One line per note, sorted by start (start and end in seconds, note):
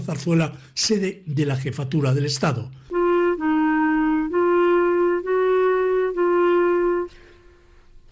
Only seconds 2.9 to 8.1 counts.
2.90 3.37 F4
3.37 4.29 D#4
4.29 5.22 F4
5.22 6.13 F#4
6.13 7.07 F4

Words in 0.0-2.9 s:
Zarzuela, sede de la Jefatura del Estado.